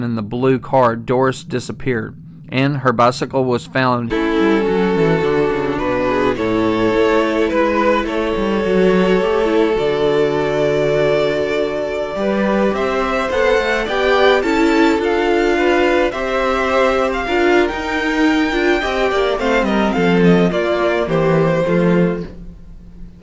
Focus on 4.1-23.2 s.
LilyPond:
<<
  \new Staff \with { instrumentName = "violin" } { \time 4/4 \tempo 4 = 106 a'2. b'4 | cis''2 b'4 cis''4~ | cis''2 d''2~ | d''2.~ d''16 e''8.~ |
e''16 fis''4 g''4 a''4 f''8.~ | f''4~ f''16 e''4.~ e''16 f''4 | g''2. f''8 dis''8 | f''8 dis''8 d''4 c''2 | }
  \new Staff \with { instrumentName = "violin" } { \time 4/4 e'4 fis'2~ fis'8 gis'8 | a'2 b'4 a'4~ | a'1~ | a'2~ a'16 b'4 c''8.~ |
c''4~ c''16 d''4 a'4.~ a'16~ | a'16 b'4 c''2 ais'8.~ | ais'2 dis''8 d''8 c''8 ais'8 | a'4 f'4 g'4 f'4 | }
  \new Staff \with { instrumentName = "viola" } { \time 4/4 cis'2 d'2 | e'1 | fis'4 g'8 e'8 fis'2~ | fis'2~ fis'16 g'4.~ g'16~ |
g'16 a'4 g'4 e'4 f'8.~ | f'4~ f'16 g'2 f'8. | dis'4. f'8 g'4 c'4~ | c'4 ais2 a4 | }
  \new Staff \with { instrumentName = "cello" } { \time 4/4 a8 g8 fis8 e8 d8 cis8 b,4 | a,4 a4 gis4 a8 g8 | fis4 a4 d2~ | d2~ d16 g4 c'8.~ |
c'16 b8 a8 b4 cis'4 d'8.~ | d'4~ d'16 c'2 d'8. | dis'4. d'8 c'8 ais8 a8 g8 | f4 ais4 e4 f4 | }
>>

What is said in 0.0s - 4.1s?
in the blue car, Doris disappeared and her bicycle was found